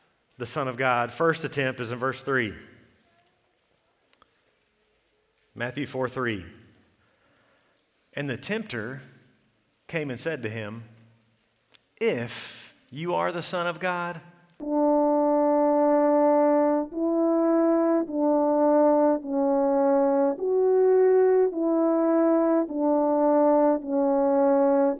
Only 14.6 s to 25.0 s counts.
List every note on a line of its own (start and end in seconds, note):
14.60 16.91 D4
16.91 18.07 E4
18.07 19.22 D4
19.22 20.37 C#4
20.37 21.52 F#4
21.52 22.67 E4
22.68 23.81 D4
23.81 24.96 C#4